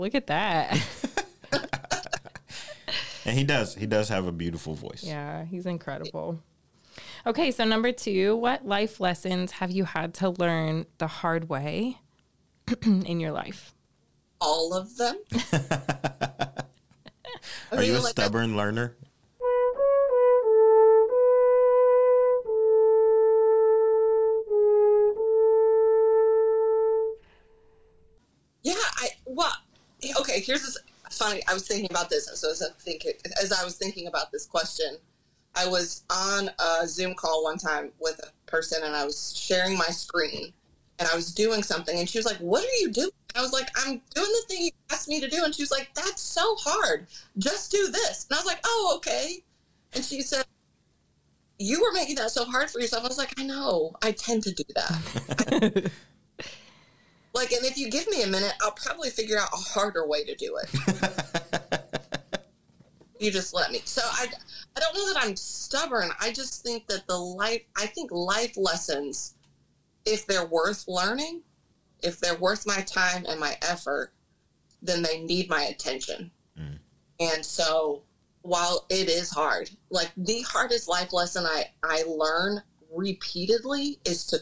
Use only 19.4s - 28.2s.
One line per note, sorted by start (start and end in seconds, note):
19.40 19.74 B4
19.76 20.09 C#5
20.09 20.42 B4
20.42 21.09 A4
21.09 22.43 B4
22.45 24.47 A4
24.47 25.14 G#4
25.16 27.18 A4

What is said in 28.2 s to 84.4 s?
Yeah, I well, okay. Here's this funny. I was thinking about this, so as I thinking as I was thinking about this question, I was on a Zoom call one time with a person, and I was sharing my screen, and I was doing something, and she was like, "What are you doing?" I was like, "I'm doing the thing you asked me to do," and she was like, "That's so hard. Just do this." And I was like, "Oh, okay." And she said. You were making that so hard for yourself. I was like, I know. I tend to do that. Like, and if you give me a minute, I'll probably figure out a harder way to do it. you just let me. So I, I don't know that I'm stubborn. I just think that the life, I think life lessons, if they're worth learning, if they're worth my time and my effort, then they need my attention. Mm. And so while it is hard, like the hardest life lesson I, I learn repeatedly is to